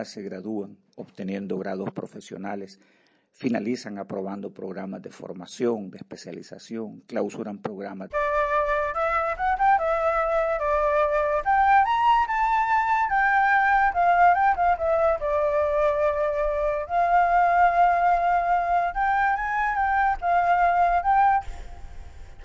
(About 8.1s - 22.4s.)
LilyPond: \new Staff \with { instrumentName = "flute" } { \time 4/4 \tempo 4 = 144 d''2 e''4 fis''8 g''8 | e''2 d''2 | g''4 ais''4 a''2 | g''2 f''4 g''8 f''8 |
e''4 d''2.~ | d''4 f''2.~ | f''2 g''4 gis''4 | g''4 f''2 g''4 | }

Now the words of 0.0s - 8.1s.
se gradúan, obteniendo grados profesionales, finalizan aprobando programas de formación, de especialización, clausuran programas